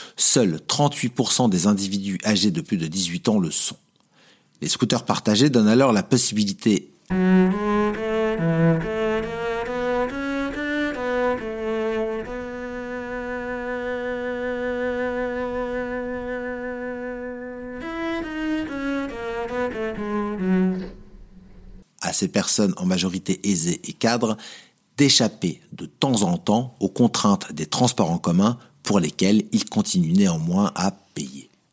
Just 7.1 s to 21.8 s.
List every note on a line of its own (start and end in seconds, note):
7.10 7.51 F#3
7.51 7.94 G#3
7.95 8.38 A3
8.38 8.81 E3
8.83 9.23 A3
9.23 9.66 A#3
9.66 10.09 B3
10.10 10.52 C#4
10.54 10.94 D4
10.94 11.37 B3
11.39 12.25 A3
12.25 17.81 B3
17.81 18.23 E4
18.23 18.66 D#4
18.68 19.09 C#4
19.09 19.49 A#3
19.49 19.70 B3
19.73 19.94 A3
19.97 20.37 G#3
20.37 20.80 F#3